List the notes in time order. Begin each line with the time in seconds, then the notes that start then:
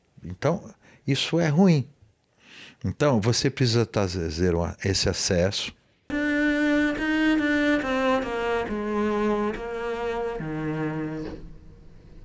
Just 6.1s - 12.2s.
6.10 D4
6.98 D#4
7.38 D4
7.82 C4
8.22 A#3
8.68 G#3
9.55 A#3
10.39 D#3